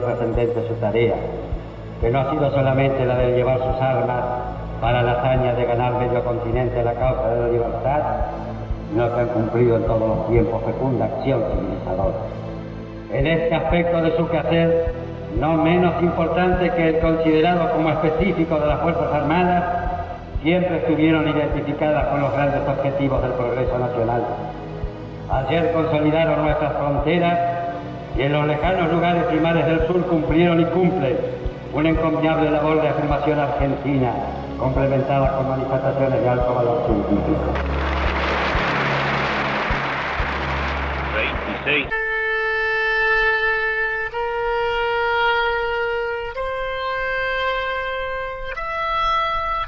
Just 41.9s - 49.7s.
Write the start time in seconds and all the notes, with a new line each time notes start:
41.90 A4
44.12 A#4
46.35 C5
48.55 E5